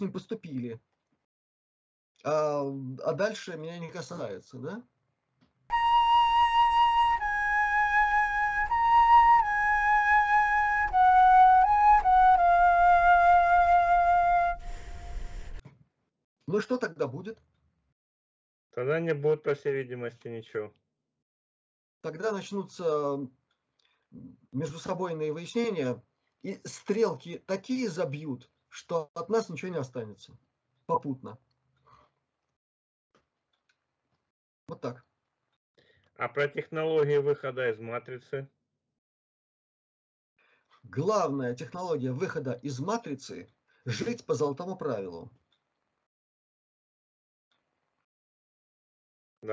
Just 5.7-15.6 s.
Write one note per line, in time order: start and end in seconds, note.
5.70 7.18 A#5
7.19 8.67 G#5
8.69 9.41 A#5
9.41 10.89 G#5
10.90 11.63 F#5
11.63 12.00 G#5
12.02 12.37 F#5
12.37 14.59 F5